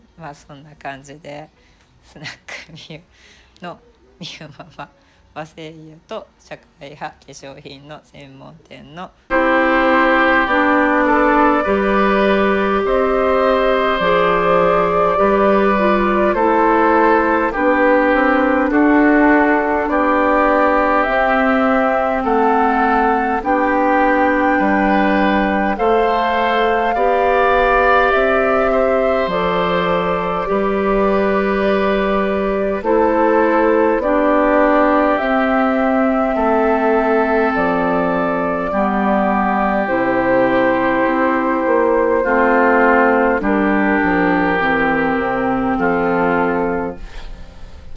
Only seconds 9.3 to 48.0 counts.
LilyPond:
<<
  \new Staff \with { instrumentName = "flute" } { \time 4/4 \tempo 4 = 51 c''4 d''2 dis''4 | d''2 c''4 b'4 | a'4 d''4 e''4 fis''4 | g''2 f''2 |
e''4 d''2. | c''4 d''4 e''2 | d''2 c''2~ | c''4 ais'2 a'4 | }
  \new Staff \with { instrumentName = "oboe" } { \time 4/4 g'4. a'8 b'4 c''4~ | c''4 b'4 a'4 g'4 | fis'4 g'2 a'4 | g'4 b'4 c''4 d''4~ |
d''8 c''4. b'2 | a'4 g'2 a'4~ | a'4 g'2. | f'4 g'2 f'4 | }
  \new Staff \with { instrumentName = "clarinet" } { \time 4/4 e'4 d'4 g'2 | gis'4 g'8 f'8 e'4 d'4~ | d'2 c'2 | d'2 a'4 g'4~ |
g'4 a'4 g'2 | e'4 d'4 c'2~ | c'4 b4 e'2 | c'4 d'4 c'2 | }
  \new Staff \with { instrumentName = "bassoon" } { \time 4/4 c'4 b4 g4 c'4 | f4 g4 a4 b8 c'8 | d'4 b4 c'4 a4 | b4 g4 a4 b4 |
c'4 f4 g2 | a4 b4 c'4 a4 | f4 g4 c4 c'8 ais8 | a4 g8 f8 e8 c8 f4 | }
>>